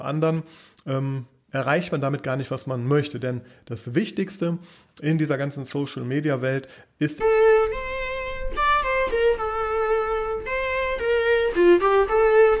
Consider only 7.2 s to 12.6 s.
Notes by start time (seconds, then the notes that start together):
7.20 A4
7.71 C5
8.56 D5
8.83 C5
9.11 A#4
9.37 A4
10.46 C5
10.99 A#4
11.55 F4
11.80 G4
12.08 A4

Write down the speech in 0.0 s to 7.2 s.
anderen ähm, erreicht man damit gar nicht, was man möchte. Denn das Wichtigste in dieser ganzen Social-Media-Welt ist